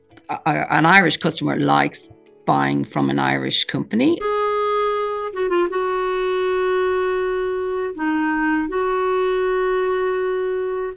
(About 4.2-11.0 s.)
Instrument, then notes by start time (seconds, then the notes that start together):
clarinet
4.20 G#4
5.33 F#4
5.49 F4
5.69 F#4
7.94 D#4
8.68 F#4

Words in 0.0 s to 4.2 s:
uh, uh, an Irish customer likes buying from an Irish company,